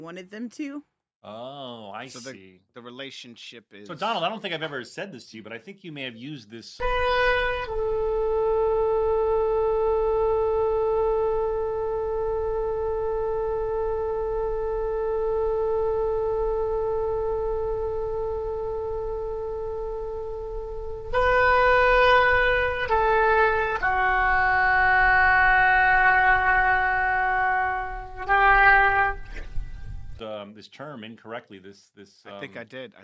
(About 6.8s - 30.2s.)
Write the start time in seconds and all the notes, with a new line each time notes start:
6.80 B4
7.67 A4
21.12 B4
22.89 A4
23.81 F#4
28.26 G4